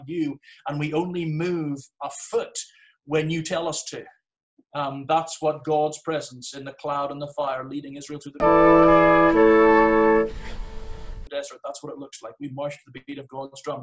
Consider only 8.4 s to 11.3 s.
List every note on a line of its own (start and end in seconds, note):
8.40 9.32 E3
8.40 10.26 E4
8.40 8.86 A4
8.40 9.32 D5
8.86 9.32 G#4
9.32 10.24 A3
9.32 10.27 A4
9.32 10.27 C#5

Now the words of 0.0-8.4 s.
you and we only move a foot when you tell us to. Um, that's what God's presence in the cloud and the fire leading Israel through the